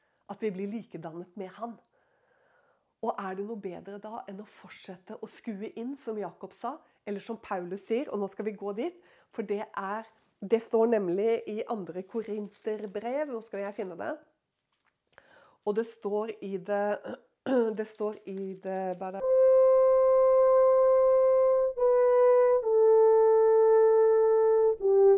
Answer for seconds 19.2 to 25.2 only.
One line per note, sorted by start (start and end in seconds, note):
19.20 21.77 C5
21.77 22.62 B4
22.62 24.77 A4
24.79 25.18 G4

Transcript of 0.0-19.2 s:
At vi blir likedannet med Han. Og er det noe bedre da enn å fortsette å skue inn, som Jakob sa, eller som Paulus sier, og nå skal vi gå dit, for det er Det står nemlig i andre Korinterbrev, nå skal jeg finne det. Og det står i det, det, står i det,